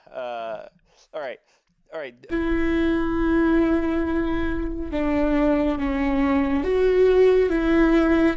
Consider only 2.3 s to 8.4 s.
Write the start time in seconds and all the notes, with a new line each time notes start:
2.30 E4
4.91 D4
5.78 C#4
6.64 F#4
7.49 E4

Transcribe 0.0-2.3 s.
Uh, all right. All right.